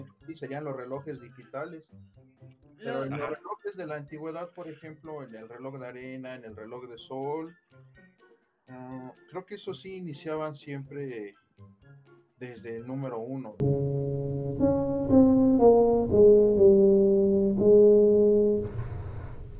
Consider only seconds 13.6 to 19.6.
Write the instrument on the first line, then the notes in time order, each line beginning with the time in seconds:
tuba
13.60 C#3
14.59 C#4
15.10 C4
15.59 A#3
16.11 G#3
16.56 G3
17.59 G#3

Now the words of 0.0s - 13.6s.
Sí, serían los relojes digitales. Pero en lo- los relojes de la antigüedad, por ejemplo, en el reloj de arena, en el reloj de sol, ah, creo que eso sí iniciaban siempre desde el número uno.